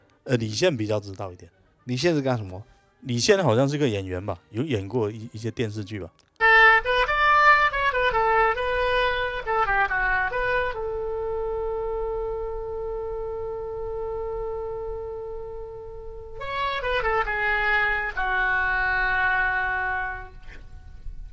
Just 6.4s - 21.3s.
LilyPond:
\new Staff \with { instrumentName = "oboe" } { \time 4/4 \tempo 4 = 138 a'4 b'8 d''4. cis''8 b'8 | a'4 b'2 a'8 g'8 | fis'4 b'4 a'2~ | a'1~ |
a'1~ | a'2. cis''4 | b'8 a'8 gis'2 fis'4~ | fis'1 | }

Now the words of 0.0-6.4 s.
呃，李现比较知道一点。李现是干什么？李现好像是个演员吧，有演过一一些电视剧吧，